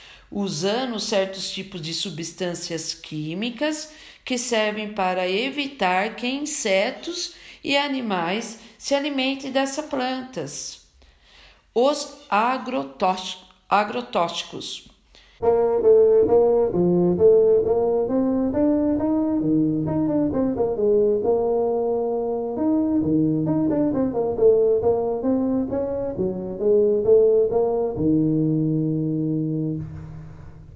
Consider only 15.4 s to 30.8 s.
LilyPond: \new Staff \with { instrumentName = "tuba" } { \time 4/4 \tempo 4 = 134 ais4 a4 ais4 f4 | a4 ais4 c'4 d'4 | dis'4 dis4 dis'8 d'8 c'8 ais8 | gis4 ais2. |
dis'4 dis4 dis'8 d'8 c'8 ais8 | a4 ais4 c'4 cis'4 | fis4 gis4 a4 ais4 | dis1 | }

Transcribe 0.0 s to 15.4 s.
usando certos tipos de substâncias químicas que servem para evitar que insetos e animais se alimentem dessas plantas. Os agrotóxicos.